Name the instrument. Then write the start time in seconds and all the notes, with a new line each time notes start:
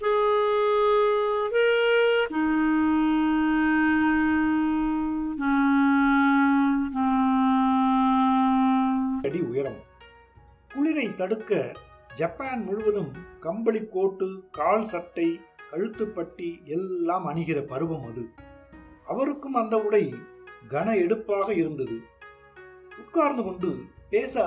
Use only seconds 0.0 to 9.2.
clarinet
0.00 G#4
1.51 A#4
2.30 D#4
5.37 C#4
6.91 C4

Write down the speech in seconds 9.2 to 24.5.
அடி உயரம். குளிரை தடுக்க ஜப்பான் முழுவதும் கம்பளி கோட்டு கால் சட்டை கழுத்துப்பட்டி எல்லாம் அணிகிற பருவம் அது. அவருக்கும் அந்த உடை கன எடுப்பாக இருந்தது. உட்கார்ந்து கொண்டு பேச